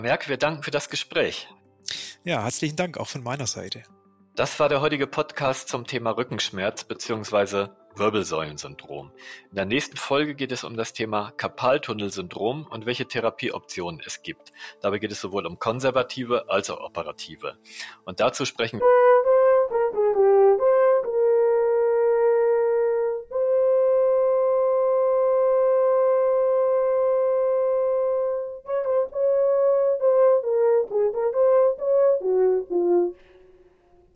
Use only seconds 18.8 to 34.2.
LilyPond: \new Staff \with { instrumentName = "horn" } { \time 4/4 \tempo 4 = 134 b'4 c''4 ais'8 gis'8 g'4 | c''4 ais'2.~ | ais'2 c''2~ | c''1~ |
c''1~ | c''2 cis''8 c''8 cis''4~ | cis''4 c''4 ais'4 gis'8 ais'8 | c''4 cis''4 fis'4 f'4 | }